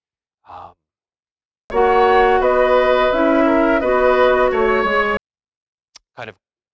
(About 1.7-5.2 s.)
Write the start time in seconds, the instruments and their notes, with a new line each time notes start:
1.70 bassoon A#3, clarinet F#4, oboe C#5, flute F#5
2.40 bassoon B3, oboe B4, flute D#5
3.12 bassoon C#4, clarinet E4, flute E5
3.45 oboe A#4
3.79 bassoon B3, clarinet F#4, oboe B4, flute D#5
4.51 bassoon A3, oboe C#5, flute C#5
4.83 bassoon G#3, clarinet G#4